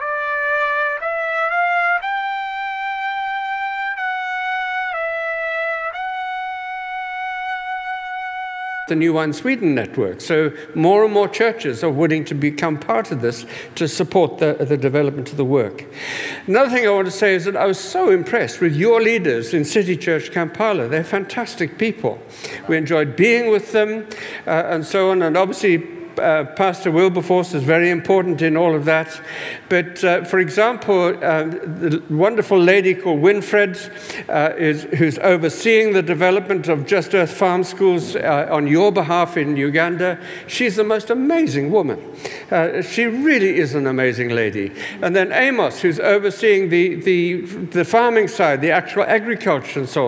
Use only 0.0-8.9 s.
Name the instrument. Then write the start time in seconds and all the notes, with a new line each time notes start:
trumpet
0.00 D5
1.01 E5
1.49 F5
2.01 G5
3.97 F#5
4.93 E5
5.93 F#5